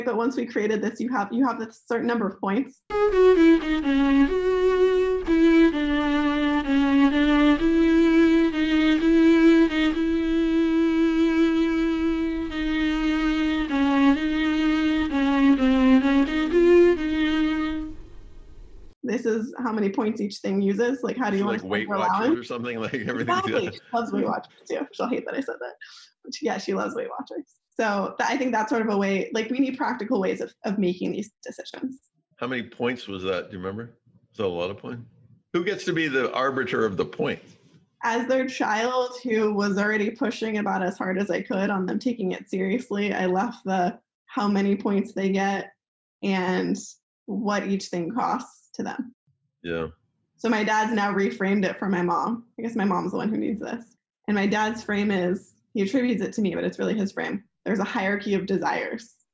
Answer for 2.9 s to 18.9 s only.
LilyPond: \new Staff \with { instrumentName = "viola" } { \time 4/4 \tempo 4 = 128 gis'8 fis'8 e'8 dis'8 cis'4 fis'4~ | fis'4 e'4 d'2 | cis'4 d'4 e'2 | dis'4 e'4. dis'8 e'4~ |
e'1~ | e'8 dis'2~ dis'8 cis'4 | dis'2 cis'4 c'4 | cis'8 dis'8 f'4 dis'2 | }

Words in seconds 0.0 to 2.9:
But once we created this, you have you have a certain number of points.